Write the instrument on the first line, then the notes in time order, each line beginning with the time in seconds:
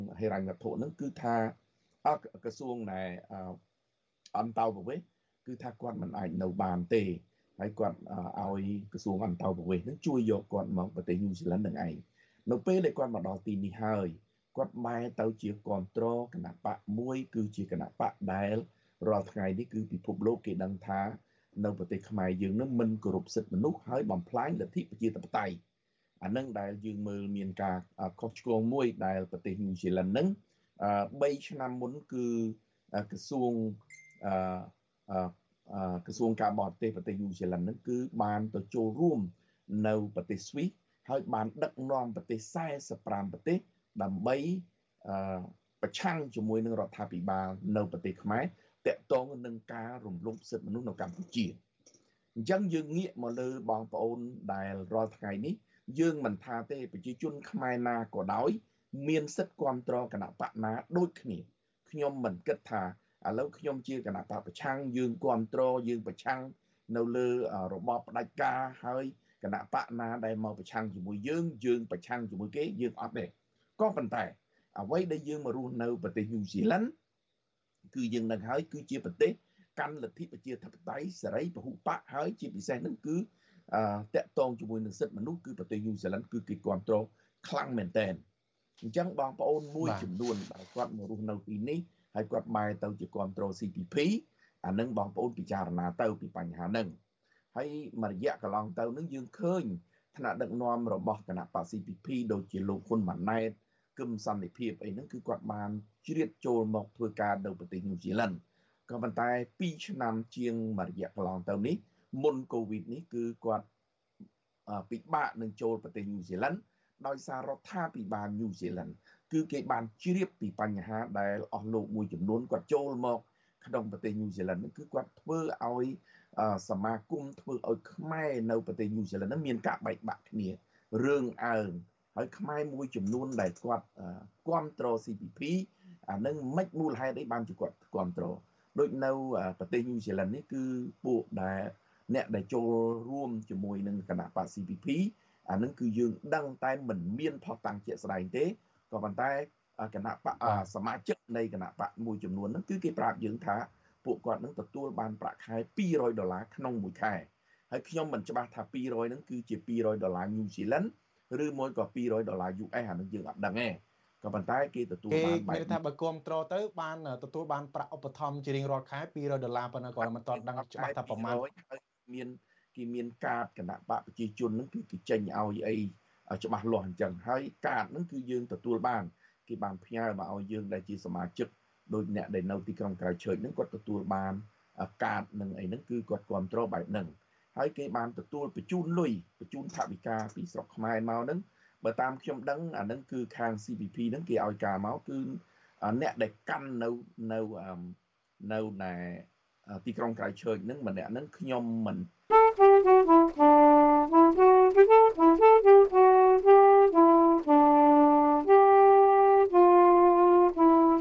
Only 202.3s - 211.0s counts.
saxophone
202.30 A4
202.57 G4
202.82 F#4
203.05 E4
203.36 D4
204.09 E4
204.35 F#4
204.74 G4
204.86 A4
205.15 E4
205.38 A4
205.61 G4
205.90 F#4
206.42 G4
206.89 E4
207.44 D4
208.44 G4
209.48 F4
210.53 E4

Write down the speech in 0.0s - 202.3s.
ហិរញ្ញវត្ថុហ្នឹងគឺថាក្រសួងណែអន្តោប្រវេសន៍គឺថាគាត់មិនអាចនៅបានទេហើយគាត់ឲ្យក្រសួងអន្តោប្រវេសន៍នឹងជួយយកគាត់មកប្រទេសញូហ្សេឡង់នឹងឯងនៅពេលដែលគាត់មកដល់ទីនេះហើយគាត់បែរទៅជាគ្រប់គ្រងគណៈបកមួយគឺជាគណៈបកដែលរាល់ថ្ងៃនេះគឺពិភពលោកគេដឹងថានៅប្រទេសខ្មែរយើងនឹងមិនគោរពសិទ្ធិមនុស្សហើយបំផ្លាញលទ្ធិប្រជាធិបតេយ្យអានឹងដែលយើងមើលមានការខុសឆ្គងមួយដែលប្រទេសញូហ្សេឡង់នឹង 3ឆ្នាំមុនគឺ ក្រសួងក្រសួងការបរទេសប្រទេសញូហ្សេឡង់ហ្នឹងគឺបានទៅចូលរួមនៅប្រទេសស្វីសហើយបានដឹកនាំប្រទេស 45ប្រទេស ដើម្បីប្រឆាំងជាមួយនឹងរដ្ឋាភិបាលនៅប្រទេសខ្មែរតកតងនឹងការរំលោភសិទ្ធិមនុស្សនៅកម្ពុជាអញ្ចឹងយើងងាកមកលើបងប្អូនដែលរាល់ថ្ងៃនេះយើងមិនថាទេប្រជាជនខ្មែរណាក៏ដោយមានសិទ្ធិគ្រប់គ្រងគណៈបកណាដូចគ្នាខ្ញុំមិនគិតថាឥឡូវខ្ញុំជាគណៈបកប្រឆាំងយើងគ្រប់គ្រងយើងប្រឆាំងនៅលើរបបផ្ដាច់ការហើយគណៈបកណាដែលមកប្រឆាំងជាមួយយើងយើងប្រឆាំងជាមួយគេយើងអត់ទេក៏ប៉ុន្តែអ្វីដែលយើងមករស់នៅប្រទេសញូហ្សេឡង់គឺយើងនឹងហើយគឺជាប្រទេសកាន់លទ្ធិប្រជាធិបតេយ្យសេរីពហុបកហើយជាពិសេសនឹងគឺតកតងជាមួយនឹងសិទ្ធិមនុស្សគឺប្រទេសញូហ្សេឡង់គឺគេគ្រប់គ្រងខ្លាំងមែនតើអញ្ចឹងបងប្អូនមួយចំនួនដែលគាត់មករស់នៅទីនេះ ហើយគាត់បែរទៅជាគ្រប់គ្រង CPP អានឹងបងប្អូនពិចារណាទៅពីបញ្ហាហ្នឹងហើយមួយរយៈកន្លងទៅនឹងយើងឃើញ ថ្នាក់ដឹកនាំរបស់គណៈបក CPP ដូចជាលោកហ៊ុនម៉ាណែត គឹមសន្តិភាពអីហ្នឹងគឺគាត់បានជ្រៀតចូលមកធ្វើការនៅប្រទេសញូហ្សេឡង់ក៏ប៉ុន្តែ 2ឆ្នាំជាងមួយរយៈកន្លងទៅនេះ មុនកូវីដនេះគឺគាត់ពិបាកនឹងចូលប្រទេសញូហ្សេឡង់ដោយសាររដ្ឋាភិបាលញូហ្សេឡង់គឺគេបានជ្រាបពីបញ្ហាដែលអស់លោកមួយចំនួនគាត់ចូលមកក្នុងប្រទេសញូហ្សេឡង់គឺគាត់ធ្វើឲ្យសមាគមធ្វើឲ្យខ្មែរនៅប្រទេសញូហ្សេឡង់មានការបែកបាក់គ្នារឿងអើងហើយខ្មែរមួយចំនួនដែលគាត់ គ្រប់គ្រង CPP អានឹងមិនមូលហេតុអីបានជាគាត់គ្រប់គ្រងដូចនៅប្រទេសញូហ្សេឡង់នេះគឺពួកដែលអ្នកដែលចូល រួមជាមួយនឹងគណៈបក CPP អានឹងគឺយើងដឹងតែមិនមានផុសតាំងជាក់ស្ដែងទេក៏ប៉ុន្តែគណៈបកសមាជិកនៃគណៈបកមួយចំនួនហ្នឹងគឺគេប្រាប់យើងថាពួកគាត់នឹងទទួលបានប្រាក់ខែ 200ដុល្លារក្នុងមួយខែ ហើយខ្ញុំមិនច្បាស់ថា200ហ្នឹងគឺជា200ដុល្លារញូហ្សេឡង់ ឬមួយក៏200ដុល្លារ US អានឹងយើងអត់ដឹងទេ ក៏ប៉ុន្តែគេទទួលបានបែបគេថាបើគ្រប់ត្រទៅបានទទួលបានប្រាក់ឧបត្ថម្ភជារៀងរាល់ខែ200ដុល្លារប៉ុណ្ណឹងគាត់មិនទាន់ដឹងច្បាស់ថាប្រមាណ ហើយមានគេមានកាតគណៈបកប្រជាជនហ្នឹងគឺគេចេញឲ្យអីច្បាស់លាស់អញ្ចឹងហើយកាតហ្នឹងគឺយើងទទួលបានគេបានផ្ញើមកឲ្យយើងដែលជាសមាជិកដូចអ្នកដែលនៅទីក្រុងក្រៅឈើហ្នឹងគាត់ទទួលបានកាតនឹងអីហ្នឹងគឺគាត់គ្រប់គ្រងបែបហ្នឹងហើយគេបានទទួលបញ្ជូនលុយបញ្ជូនថវិកាពីស្រុកខ្មែរមកហ្នឹង បើតាមខ្ញុំដឹងអាហ្នឹងគឺខាង CPP ហ្នឹងគេឲ្យការមកគឺ អ្នកដែលកាន់នៅនៅនៅណែទីក្រុងក្រៅឈើហ្នឹងម្នាក់ហ្នឹងខ្ញុំមិន